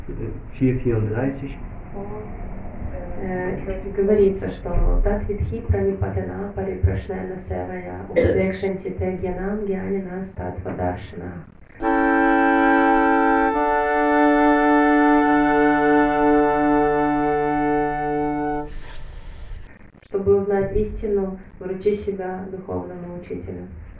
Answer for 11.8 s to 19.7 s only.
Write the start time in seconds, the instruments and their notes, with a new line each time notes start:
11.80 bassoon C#4, clarinet E4, oboe A4, flute G5
13.52 bassoon D4, clarinet D4, flute F#5
15.24 bassoon D3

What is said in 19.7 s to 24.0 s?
Чтобы узнать истину, вручи себя духовному учителю.